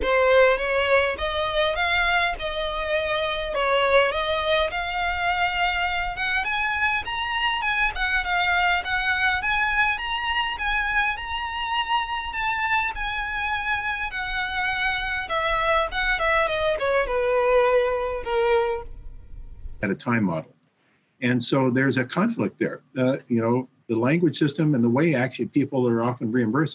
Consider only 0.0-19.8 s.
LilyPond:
\new Staff \with { instrumentName = "violin" } { \time 4/4 \tempo 4 = 102 c''4 cis''4 dis''4 f''4 | dis''2 cis''4 dis''4 | f''2~ f''8 fis''8 gis''4 | ais''4 gis''8 fis''8 f''4 fis''4 |
gis''4 ais''4 gis''4 ais''4~ | ais''4 a''4 gis''2 | fis''2 e''4 fis''8 e''8 | dis''8 cis''8 b'2 ais'4 | }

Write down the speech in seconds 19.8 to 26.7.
at a time model. And so there's a conflict there. Uh, you know, the language system and the way actually people are often reimbursed,